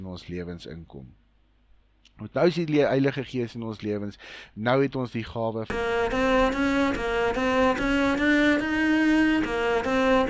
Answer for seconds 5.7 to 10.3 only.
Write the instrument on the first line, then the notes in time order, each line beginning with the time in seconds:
cello
5.70 A#3
6.11 C4
6.52 C#4
6.95 A#3
7.35 C4
7.78 C#4
8.18 D4
8.59 D#4
9.44 A#3
9.84 C4